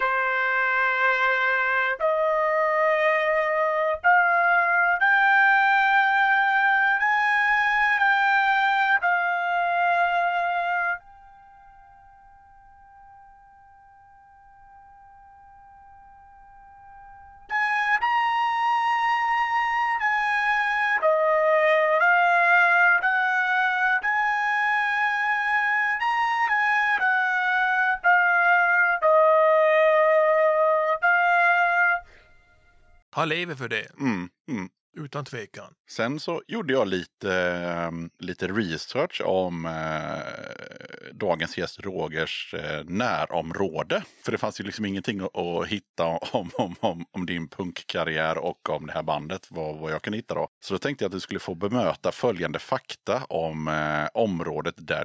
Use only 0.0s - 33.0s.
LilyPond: \new Staff \with { instrumentName = "trumpet" } { \time 4/4 \tempo 4 = 60 c''2 dis''2 | f''4 g''2 gis''4 | g''4 f''2 g''4~ | g''1~ |
g''4. gis''8 ais''2 | gis''4 dis''4 f''4 fis''4 | gis''2 ais''8 gis''8 fis''4 | f''4 dis''2 f''4 | }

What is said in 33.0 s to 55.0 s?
Han lever för det, Mm, mm. Utan tvekan. Sen så gjorde jag lite, eh, lite research om eh, dagens gäst Rogers eh, närområde. För det fanns ju liksom ingenting att, att hitta om, om, om, om din punkkarriär och om det här bandet. Vad, vad jag kan hitta då. Så då tänkte jag att du skulle få bemöta följande fakta om eh, området där